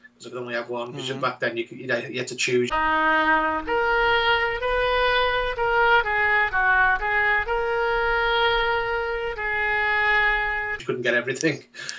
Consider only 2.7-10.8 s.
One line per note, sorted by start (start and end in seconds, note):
2.70 3.62 D#4
3.67 4.60 A#4
4.60 5.56 B4
5.57 6.03 A#4
6.03 6.51 G#4
6.51 6.99 F#4
6.99 7.46 G#4
7.46 9.36 A#4
9.36 10.79 G#4